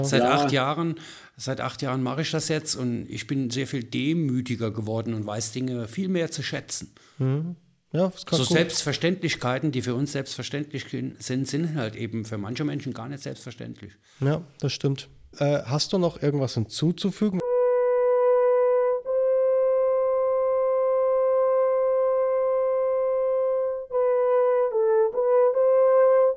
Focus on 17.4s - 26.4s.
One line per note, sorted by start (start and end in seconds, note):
17.40 19.02 B4
19.05 23.90 C5
23.90 24.71 B4
24.71 25.12 A4
25.13 25.54 B4
25.54 26.35 C5